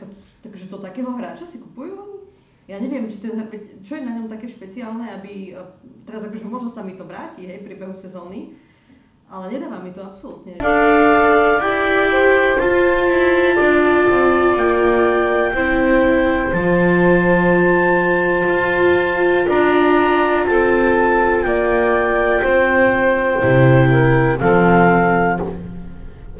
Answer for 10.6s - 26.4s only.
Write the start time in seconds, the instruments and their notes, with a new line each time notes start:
10.60 double bass D4, viola A4, saxophone D5, clarinet F5
11.58 double bass E4, viola G4, clarinet G5
12.11 saxophone C5
12.58 viola F4, double bass F4, clarinet A5
13.08 double bass E4
13.54 double bass D4, saxophone D5
14.08 double bass C4
14.56 double bass A#3, clarinet G5
15.53 double bass C4, viola E4, saxophone C5
16.52 double bass F3, viola F4, clarinet A5
18.48 double bass F4
19.47 double bass D4, saxophone D5, clarinet A#5
20.46 double bass C4, saxophone A4, clarinet A5
21.42 double bass A#3, saxophone D5, clarinet G5
22.42 double bass C4, saxophone C5
23.40 double bass C3, viola E4
23.89 saxophone A#4
24.39 double bass F3, viola C4, saxophone A4, clarinet F5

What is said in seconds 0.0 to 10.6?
To, takže to takého hráča si kupujú? Ja neviem, či ten, čo je na ňom také špeciálne, aby, teraz akože možno sa mi to vráti, hej, priebehu sezóny, ale nedáva mi to absolútne